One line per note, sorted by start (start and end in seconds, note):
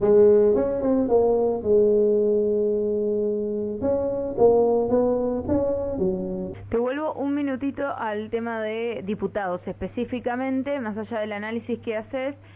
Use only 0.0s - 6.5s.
0.00 0.55 G#3
0.55 0.81 C#4
0.81 1.08 C4
1.08 1.62 A#3
1.62 3.81 G#3
3.81 4.35 C#4
4.38 4.89 A#3
4.89 5.43 B3
5.48 5.98 C#4
5.98 6.53 F#3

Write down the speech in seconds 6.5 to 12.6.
Te vuelvo un minutito al tema de diputados, específicamente, más allá del análisis que haces,